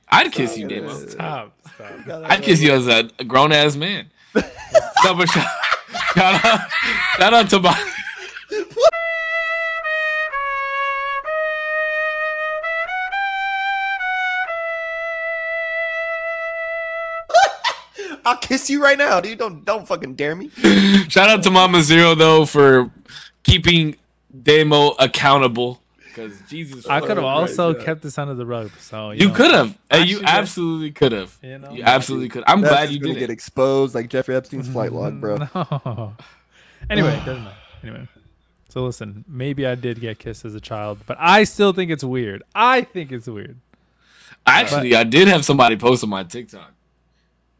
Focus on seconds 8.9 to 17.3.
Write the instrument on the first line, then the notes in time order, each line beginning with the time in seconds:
trumpet
8.91 E5
9.83 D#5
10.31 C#5
11.24 D#5
12.62 E5
12.87 F#5
13.11 G5
13.99 F#5
14.46 E5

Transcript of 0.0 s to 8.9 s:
I'd kiss you, Stop Damo. it. Stop. Stop. I'd kiss you as a, a grown ass man. no, but shout, shout out, shout out to my,